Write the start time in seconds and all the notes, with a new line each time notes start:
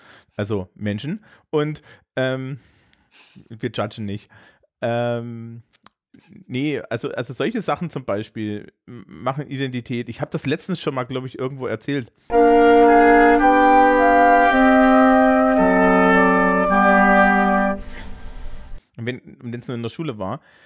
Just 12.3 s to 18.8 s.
12.30 A#3 D4 A#4 F5
12.86 G#4
13.38 B3 G4 G5
13.98 F5
14.50 C4 D#5
15.57 F#3 A4
16.13 D5
16.67 G3 B3 G4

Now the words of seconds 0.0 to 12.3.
Also Menschen. Und ähm, wir judgen nicht. Ähm, nee, also, also solche Sachen zum Beispiel machen Identität. Ich habe das letztens schon mal, glaube ich, irgendwo erzählt,